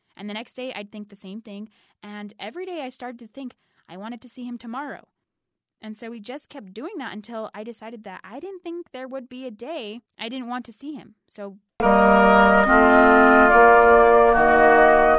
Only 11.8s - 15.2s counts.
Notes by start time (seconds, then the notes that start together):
11.80 G3 A#3 A#4 D#5
12.65 A3 C4 F4
13.49 A#3 D5
14.32 D#3 F#4 D#5